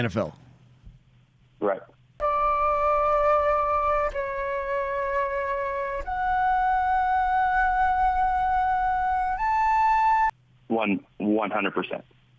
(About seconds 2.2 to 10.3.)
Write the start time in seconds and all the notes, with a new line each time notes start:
2.20 D5
4.13 C#5
6.04 F#5
9.37 A5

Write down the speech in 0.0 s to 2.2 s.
NFL. Right.